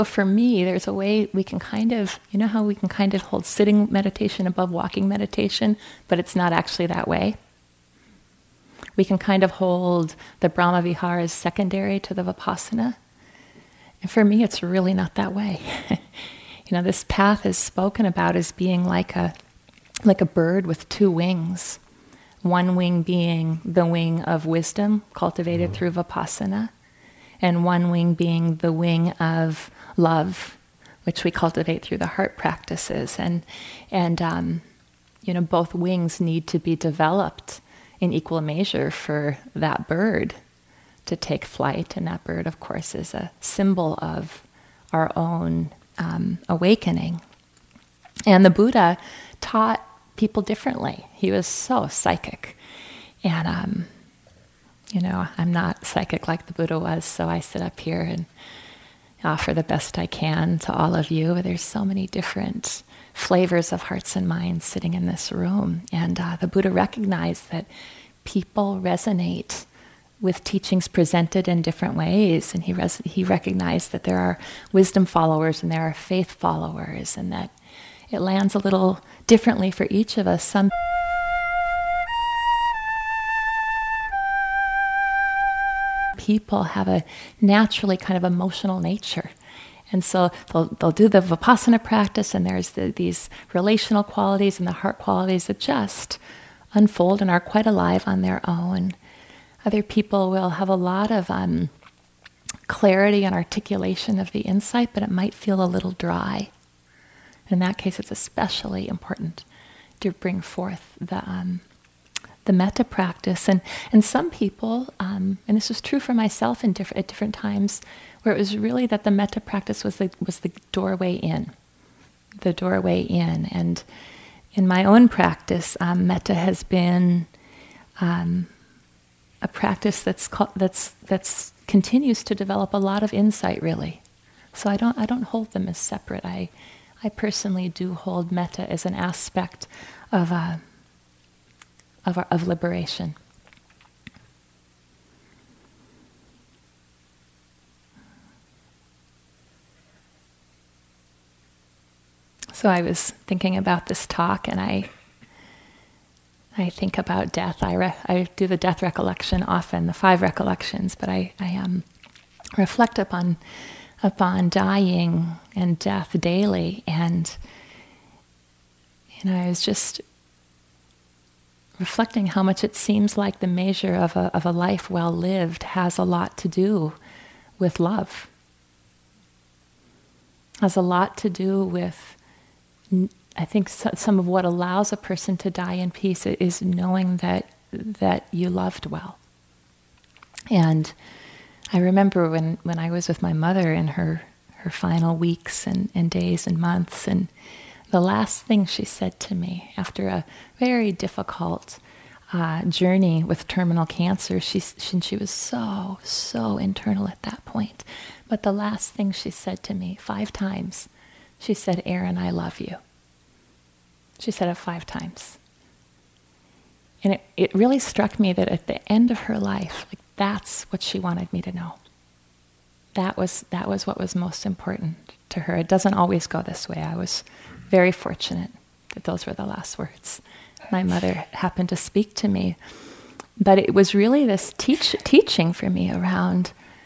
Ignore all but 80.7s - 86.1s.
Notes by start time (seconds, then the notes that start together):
80.70 F5
82.06 A#5
82.73 A5
84.10 G5